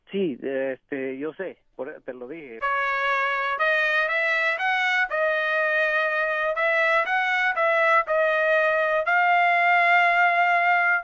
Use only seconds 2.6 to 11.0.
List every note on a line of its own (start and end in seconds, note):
2.61 3.58 C#5
3.58 4.08 D#5
4.08 4.58 E5
4.58 5.08 F#5
5.10 6.55 D#5
6.55 7.05 E5
7.05 7.55 F#5
7.55 8.05 E5
8.07 9.05 D#5
9.05 11.03 F5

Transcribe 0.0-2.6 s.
Sí, este, yo sé, por- te lo dije.